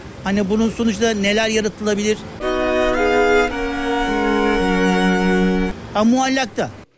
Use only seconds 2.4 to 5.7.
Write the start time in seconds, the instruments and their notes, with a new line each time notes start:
2.40 cello B3, viola D#4, violin F#4 D#5
2.94 violin G#4 F5
3.49 cello A#3, viola C#4, violin A#4 F#5
4.08 cello G#3
4.59 cello F#3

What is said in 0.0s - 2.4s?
Hani bunun sonucunda neler yaratılabilir?